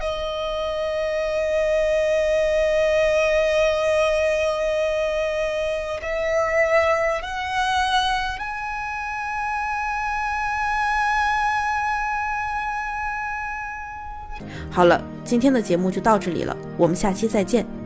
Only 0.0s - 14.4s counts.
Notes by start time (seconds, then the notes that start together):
0.00 D#5
6.02 E5
7.22 F#5
8.39 G#5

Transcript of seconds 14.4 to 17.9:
好了，今天的节目就到这里了，我们下期再见。